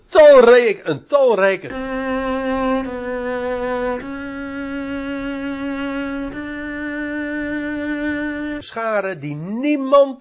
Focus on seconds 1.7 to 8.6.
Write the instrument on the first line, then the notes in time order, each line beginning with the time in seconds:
cello
1.70 C4
2.84 B3
4.01 C#4
6.32 D4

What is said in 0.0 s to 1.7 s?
talrijk, een talrijke